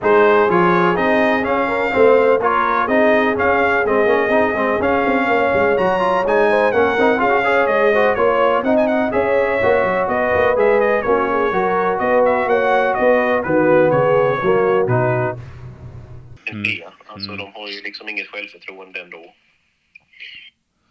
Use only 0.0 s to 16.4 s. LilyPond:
<<
  \new Staff \with { instrumentName = "trumpet" } { \time 4/4 \tempo 4 = 125 c''4 cis''4 dis''4 f''4~ | f''4 cis''4 dis''4 f''4 | dis''2 f''2 | ais''4 gis''4 fis''4 f''4 |
dis''4 cis''4 fis''16 gis''16 fis''8 e''4~ | e''4 dis''4 e''8 dis''8 cis''4~ | cis''4 dis''8 e''8 fis''4 dis''4 | b'4 cis''2 b'4 | }
  \new Staff \with { instrumentName = "horn" } { \time 4/4 gis'2.~ gis'8 ais'8 | c''4 ais'4 gis'2~ | gis'2. cis''4~ | cis''4. c''8 ais'4 gis'8 cis''8~ |
cis''8 c''8 cis''4 dis''4 cis''4~ | cis''4 b'2 fis'8 gis'8 | ais'4 b'4 cis''4 b'4 | fis'4 gis'4 fis'2 | }
  \new Staff \with { instrumentName = "trombone" } { \time 4/4 dis'4 f'4 dis'4 cis'4 | c'4 f'4 dis'4 cis'4 | c'8 cis'8 dis'8 c'8 cis'2 | fis'8 f'8 dis'4 cis'8 dis'8 f'16 fis'16 gis'8~ |
gis'8 fis'8 f'4 dis'4 gis'4 | fis'2 gis'4 cis'4 | fis'1 | b2 ais4 dis'4 | }
  \new Staff \with { instrumentName = "tuba" } { \time 4/4 gis4 f4 c'4 cis'4 | a4 ais4 c'4 cis'4 | gis8 ais8 c'8 gis8 cis'8 c'8 ais8 gis8 | fis4 gis4 ais8 c'8 cis'4 |
gis4 ais4 c'4 cis'4 | ais8 fis8 b8 ais8 gis4 ais4 | fis4 b4 ais4 b4 | dis4 cis4 fis4 b,4 | }
>>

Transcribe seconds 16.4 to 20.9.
jag. Mm. Alltså, mm. de har ju liksom inget självförtroende ändå.